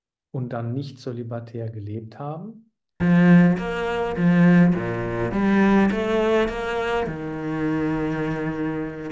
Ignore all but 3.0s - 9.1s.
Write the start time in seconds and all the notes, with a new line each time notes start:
3.00 F3
3.57 A#3
4.16 F3
4.75 A#2
5.31 G3
5.91 A3
6.48 A#3
7.06 D#3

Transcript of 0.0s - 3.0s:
und dann nicht zölibatär gelebt haben.